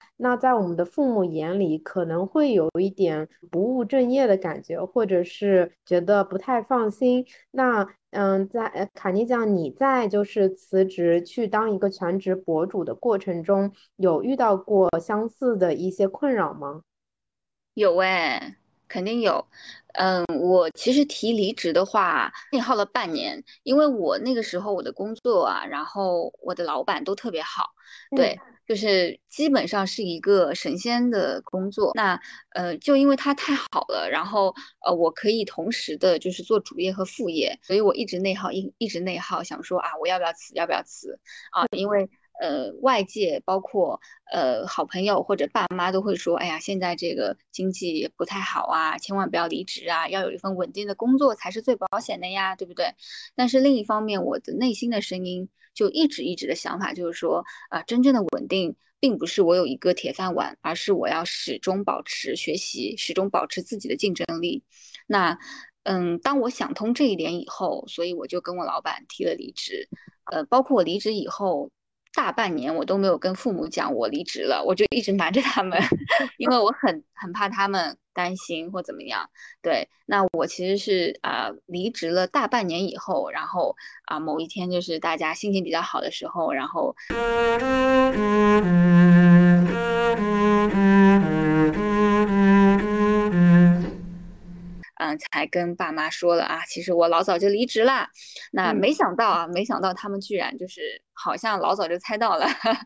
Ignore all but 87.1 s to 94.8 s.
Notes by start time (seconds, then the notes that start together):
87.10 A#3
87.60 C4
88.15 G#3
88.62 F3
89.71 A#3
90.17 G#3
90.73 G3
91.21 D#3
91.76 G#3
92.27 G3
92.80 G#3
93.31 F3